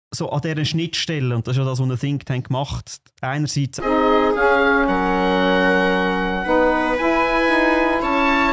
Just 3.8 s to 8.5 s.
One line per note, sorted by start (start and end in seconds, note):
3.80 4.34 C4
3.80 4.35 D#4
3.80 4.86 G#4
3.80 4.33 D#5
4.34 4.87 C#4
4.34 6.44 C#4
4.34 4.87 F5
4.87 6.45 F#3
4.87 6.44 A#4
4.87 6.97 F#5
6.44 6.97 B3
6.44 6.96 D#4
6.44 8.01 B4
6.96 8.53 E4
6.96 7.48 E4
6.96 8.03 G#5
7.48 8.01 D#4
8.01 8.53 C#4
8.01 8.53 C#5
8.01 8.53 A5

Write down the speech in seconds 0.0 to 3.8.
so an dieser Schnittstelle, und das ist ja das, was ein Think Tank macht, einerseits